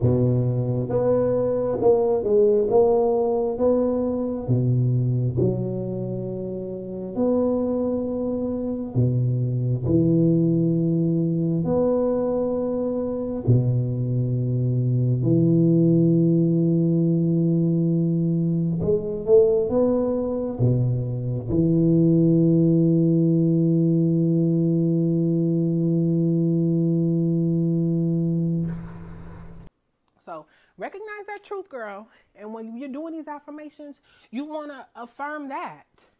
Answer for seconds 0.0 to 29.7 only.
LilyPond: \new Staff \with { instrumentName = "tuba" } { \time 4/4 \tempo 4 = 67 b,4 b4 ais8 gis8 ais4 | b4 b,4 fis2 | b2 b,4 e4~ | e4 b2 b,4~ |
b,4 e2.~ | e4 gis8 a8 b4 b,4 | e1~ | e1 | }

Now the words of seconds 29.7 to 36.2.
So recognize that truth, girl. And when you're doing these affirmations, you want to affirm that.